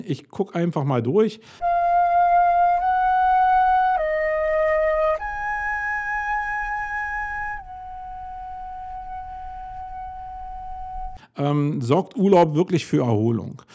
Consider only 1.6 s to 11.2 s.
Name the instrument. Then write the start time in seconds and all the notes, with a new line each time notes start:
flute
1.60 F5
2.79 F#5
3.97 D#5
5.18 G#5
7.58 F#5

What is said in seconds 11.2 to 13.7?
Ähm, sorgt Urlaub wirklich für Erholung?